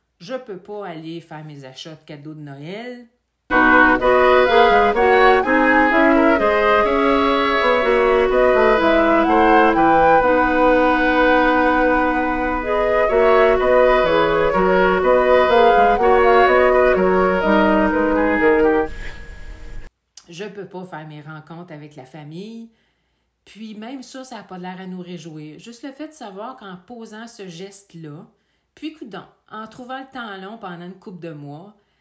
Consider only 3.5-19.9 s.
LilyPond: <<
  \new Staff \with { instrumentName = "flute" } { \time 4/4 \tempo 4 = 125 b'4 dis''4 f''4 fis''4 | gis''4 e''4 dis''4 e''4~ | e''2 dis''4 e''4 | fis''4 g''4 fis''2~ |
fis''2. dis''4 | e''4 dis''4 cis''2 | dis''4 f''4 fis''8 f''8 dis''4 | cis''4 dis''4 b'4 ais'4 | }
  \new Staff \with { instrumentName = "oboe" } { \time 4/4 fis'4 b'2 cis''4 | gis'4. ais'8 c''4 cis''4~ | cis''2 b'2 | c''4 b'2.~ |
b'1 | cis''4 b'2 ais'4 | b'2 cis''4. b'8 | ais'2~ ais'8 gis'4 g'8 | }
  \new Staff \with { instrumentName = "clarinet" } { \time 4/4 dis'4 fis'4 gis'4 fis'4 | dis'4 e'4 gis'2~ | gis'4 fis'2 e'4~ | e'2 dis'2~ |
dis'2. gis'4 | fis'2 gis'4 fis'4~ | fis'4 gis'4 fis'2~ | fis'4 dis'2. | }
  \new Staff \with { instrumentName = "bassoon" } { \time 4/4 b,4 b4 ais8 gis8 ais4 | c'4 cis'4 gis4 cis'4~ | cis'8 b8 ais4 b8 a8 gis4 | a4 e4 b2~ |
b1 | ais4 b4 e4 fis4 | b4 ais8 gis8 ais4 b4 | fis4 g4 gis4 dis4 | }
>>